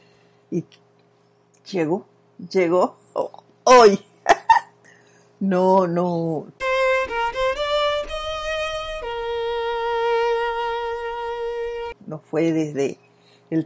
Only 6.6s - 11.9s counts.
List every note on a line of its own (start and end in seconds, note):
6.60 7.07 C5
7.08 7.32 A#4
7.33 7.55 C5
7.55 8.04 D5
8.08 9.01 D#5
9.01 11.92 A#4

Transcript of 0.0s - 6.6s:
Y llegó, llegó hoy. no, no,